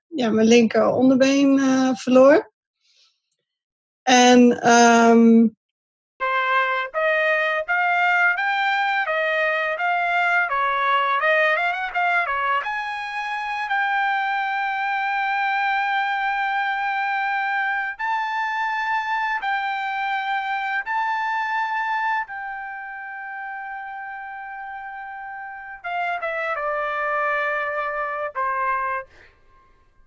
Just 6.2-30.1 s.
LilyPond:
\new Staff \with { instrumentName = "trumpet" } { \time 4/4 \tempo 4 = 84 c''4 dis''4 f''4 g''4 | dis''4 f''4 cis''4 dis''8 f''16 fis''16 | f''8 cis''8 gis''4. g''4.~ | g''1~ |
g''8 a''2 g''4.~ | g''8 a''2 g''4.~ | g''2.~ g''8 f''8 | e''8 d''2~ d''8 c''4 | }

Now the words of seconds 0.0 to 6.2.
ja, mijn linker onderbeen verloor. En um,